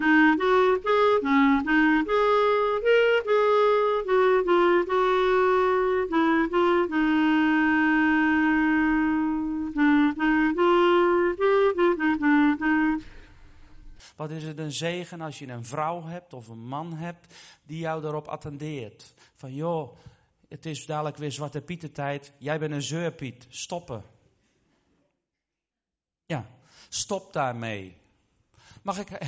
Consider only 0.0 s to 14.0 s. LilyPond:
\new Staff \with { instrumentName = "clarinet" } { \time 4/4 \tempo 4 = 148 dis'4 fis'4 gis'4 cis'4 | dis'4 gis'2 ais'4 | gis'2 fis'4 f'4 | fis'2. e'4 |
f'4 dis'2.~ | dis'1 | d'4 dis'4 f'2 | g'4 f'8 dis'8 d'4 dis'4 | }